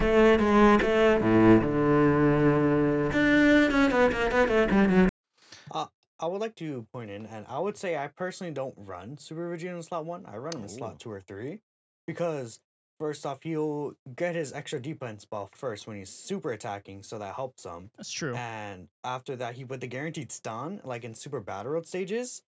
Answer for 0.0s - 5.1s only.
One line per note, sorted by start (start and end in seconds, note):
0.00 0.39 A3
0.39 0.79 G#3
0.82 1.21 A3
1.21 1.61 A2
1.61 3.11 D3
3.12 3.71 D4
3.71 3.91 C#4
3.91 4.11 B3
4.11 4.31 A#3
4.31 4.48 B3
4.48 4.68 A3
4.71 4.89 G3
4.89 5.09 F#3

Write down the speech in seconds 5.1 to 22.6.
Uh, I would like to point in, and I would say I personally don't run Super Vegeta in slot one. I run him in Ooh. slot two or three because first off, he'll get his extra defense buff first when he's super attacking, so that helps him. That's true. And after that, he put the guaranteed stun, like in Super Battle Road stages.